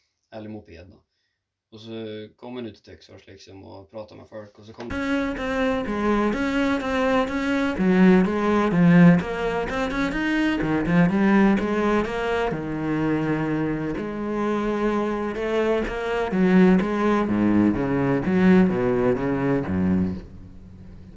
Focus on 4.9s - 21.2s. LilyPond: \new Staff \with { instrumentName = "cello" } { \time 4/4 \tempo 4 = 126 cis'4 c'4 gis4 cis'4 | c'4 cis'4 fis4 gis4 | f4 ais4 c'8 cis'8 dis'4 | dis8 f8 g4 gis4 ais4 |
dis2. gis4~ | gis2 a4 ais4 | fis4 gis4 gis,4 cis4 | fis4 b,4 cis4 fis,4 | }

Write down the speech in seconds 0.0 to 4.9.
Eller moped då. Och så kom man ut till Töcksfors liksom och pratade med folk och så kom